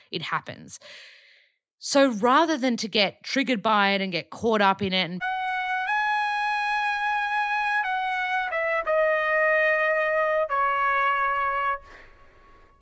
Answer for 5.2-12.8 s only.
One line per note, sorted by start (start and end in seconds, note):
5.20 5.86 F#5
5.86 7.83 G#5
7.83 8.49 F#5
8.50 8.83 E5
8.85 10.49 D#5
10.49 11.81 C#5